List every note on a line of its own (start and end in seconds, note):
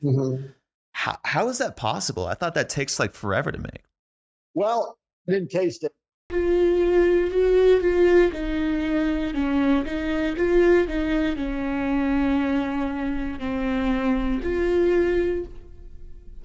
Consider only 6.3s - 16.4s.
6.30 7.30 F4
7.30 7.80 F#4
7.80 8.31 F4
8.32 9.34 D#4
9.34 9.85 C#4
9.85 10.35 D#4
10.36 10.87 F4
10.87 11.36 D#4
11.36 13.39 C#4
13.39 14.40 C4
14.43 15.44 F4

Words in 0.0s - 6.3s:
Mm-hmm. How how is that possible? I thought that takes like forever to make. Well, I didn't taste it.